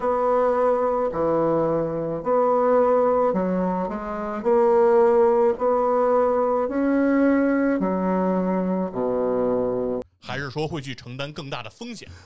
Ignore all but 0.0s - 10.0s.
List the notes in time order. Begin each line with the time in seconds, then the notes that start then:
0.00 B3
1.12 E3
2.23 B3
3.33 F#3
3.88 G#3
4.42 A#3
5.58 B3
6.68 C#4
7.79 F#3
8.91 B2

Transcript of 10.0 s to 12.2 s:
还是说会去承担更大的风险？